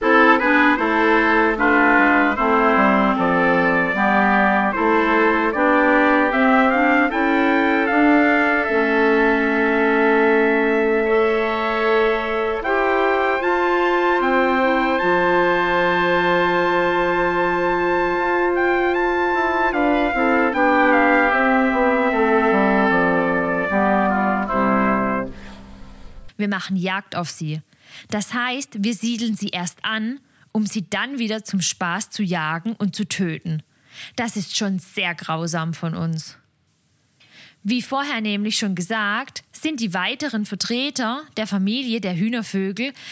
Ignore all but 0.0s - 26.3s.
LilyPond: <<
  \new Staff \with { instrumentName = "trumpet" } { \time 4/4 \tempo 4 = 76 a'8 b'8 c''4 b'4 c''4 | d''2 c''4 d''4 | e''8 f''8 g''4 f''4 e''4~ | e''1 |
g''4 a''4 g''4 a''4~ | a''2.~ a''8 g''8 | a''4 f''4 g''8 f''8 e''4~ | e''4 d''2 c''4 | }
  \new Staff \with { instrumentName = "oboe" } { \time 4/4 a'8 gis'8 a'4 f'4 e'4 | a'4 g'4 a'4 g'4~ | g'4 a'2.~ | a'2 cis''2 |
c''1~ | c''1~ | c''4 b'8 a'8 g'2 | a'2 g'8 f'8 e'4 | }
  \new Staff \with { instrumentName = "clarinet" } { \time 4/4 e'8 d'8 e'4 d'4 c'4~ | c'4 b4 e'4 d'4 | c'8 d'8 e'4 d'4 cis'4~ | cis'2 a'2 |
g'4 f'4. e'8 f'4~ | f'1~ | f'4. e'8 d'4 c'4~ | c'2 b4 g4 | }
  \new Staff \with { instrumentName = "bassoon" } { \time 4/4 c'8 b8 a4. gis8 a8 g8 | f4 g4 a4 b4 | c'4 cis'4 d'4 a4~ | a1 |
e'4 f'4 c'4 f4~ | f2. f'4~ | f'8 e'8 d'8 c'8 b4 c'8 b8 | a8 g8 f4 g4 c4 | }
>>